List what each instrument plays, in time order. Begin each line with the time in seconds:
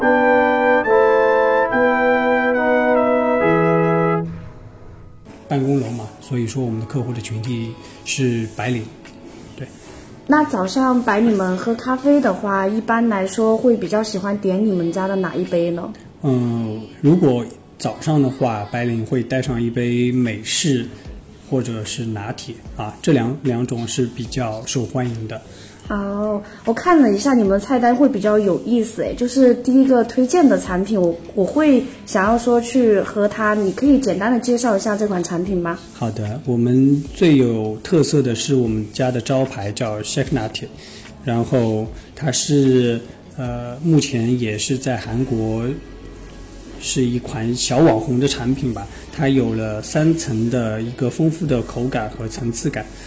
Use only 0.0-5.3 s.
0.00 tuba B3, trombone D4, horn B4, trumpet G5
0.83 tuba A3, trombone E4, horn C5, trumpet A5
1.70 tuba B3, horn B4, trumpet G5
2.53 trombone D#4, trumpet F#5
2.95 trumpet E5
3.40 tuba E3, trombone G#4